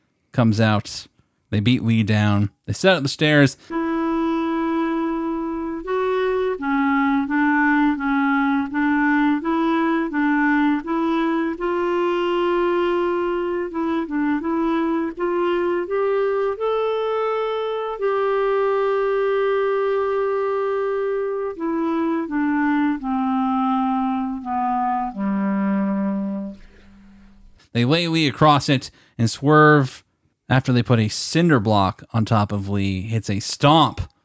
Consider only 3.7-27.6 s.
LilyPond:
\new Staff \with { instrumentName = "clarinet" } { \time 4/4 \tempo 4 = 84 e'2. fis'4 | cis'4 d'4 cis'4 d'4 | e'4 d'4 e'4 f'4~ | f'2 e'8 d'8 e'4 |
f'4 g'4 a'2 | g'1~ | g'4 e'4 d'4 c'4~ | c'4 b4 g2 | }